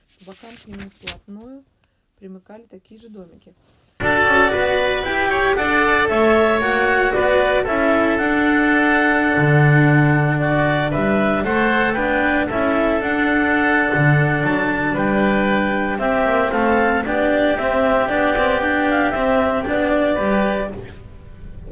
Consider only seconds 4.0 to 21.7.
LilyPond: <<
  \new Staff \with { instrumentName = "clarinet" } { \time 4/4 \tempo 4 = 115 d''2 g''4 fis''4 | e''4 fis''4 d''4 e''4 | fis''1~ | fis''16 d''4 e''4 fis''4 g''8.~ |
g''16 e''4 fis''2~ fis''8. | a''4 g''2 e''4 | f''4 d''4 e''4 d''4 | g''8 f''8 e''4 d''2 | }
  \new Staff \with { instrumentName = "oboe" } { \time 4/4 a'4 b'4. cis''8 d''4 | cis''2 b'4 a'4~ | a'1~ | a'16 fis'4 b'4 c''4 b'8.~ |
b'16 a'2.~ a'8.~ | a'4 b'2 g'4 | a'4 g'2.~ | g'2. b'4 | }
  \new Staff \with { instrumentName = "cello" } { \time 4/4 fis'2 g'4 a'4~ | a'4 fis'2 e'4 | d'1~ | d'2~ d'16 a'4 d'8.~ |
d'16 e'4 d'2~ d'8.~ | d'2. c'4~ | c'4 d'4 c'4 d'8 c'8 | d'4 c'4 d'4 g'4 | }
  \new Staff \with { instrumentName = "double bass" } { \time 4/4 d'8 cis'8 b4 e'4 d'4 | a4 ais4 b4 cis'4 | d'2~ d'16 d4.~ d16~ | d4~ d16 g4 a4 b8.~ |
b16 cis'4 d'4.~ d'16 d4 | fis4 g2 c'8 ais8 | a4 b4 c'4 b4~ | b4 c'4 b4 g4 | }
>>